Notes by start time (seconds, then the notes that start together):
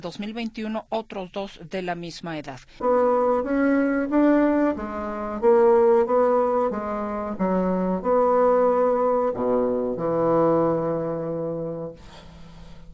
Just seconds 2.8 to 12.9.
2.80 B3
3.43 C#4
4.10 D4
4.76 G#3
5.41 A#3
6.06 B3
6.70 G#3
7.38 F#3
8.02 B3
9.33 B2
9.97 E3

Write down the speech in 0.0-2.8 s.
2021 otros dos de la misma edad.